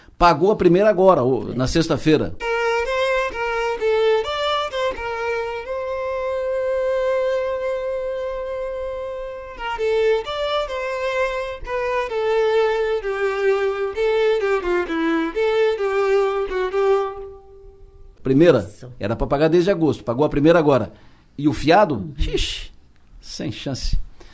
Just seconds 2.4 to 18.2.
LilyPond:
\new Staff \with { instrumentName = "violin" } { \time 4/4 \tempo 4 = 130 ais'4 c''4 ais'4 a'4 | d''4 c''8 ais'4. c''4~ | c''1~ | c''2.~ c''8 ais'8 |
a'4 d''4 c''2 | b'4 a'2 g'4~ | g'4 a'4 g'8 f'8 e'4 | a'4 g'4. fis'8 g'4 | }